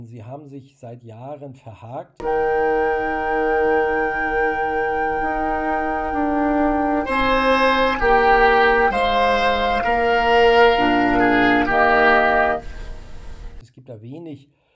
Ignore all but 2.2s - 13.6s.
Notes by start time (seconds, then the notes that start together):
2.20 D#3 D#4 A#4 G5
5.21 D#4
6.12 D4
7.04 C4 C5 G#5
7.99 A#3 G4 G5
8.89 G#3 C5 F5
9.83 A#3 A#4
10.76 A#2 D4
11.18 G#4
11.65 D#3 A#3 G4 D#5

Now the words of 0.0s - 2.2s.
Sie haben sich seit Jahren verhakt.